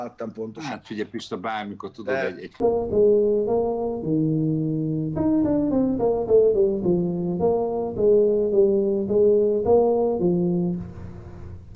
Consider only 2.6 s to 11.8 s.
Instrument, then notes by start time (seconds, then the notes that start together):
tuba
2.60 A#3
2.91 G#3
3.47 A#3
4.02 D#3
5.15 D#4
5.44 D4
5.70 C4
5.99 A#3
6.27 A3
6.54 G3
6.84 F3
7.39 A#3
7.96 G#3
8.51 G3
9.08 G#3
9.65 A#3
10.19 F3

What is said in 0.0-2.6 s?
láttam pontosan. Hát figyelj Pista, bármikor tudod, De- egy, egy igen.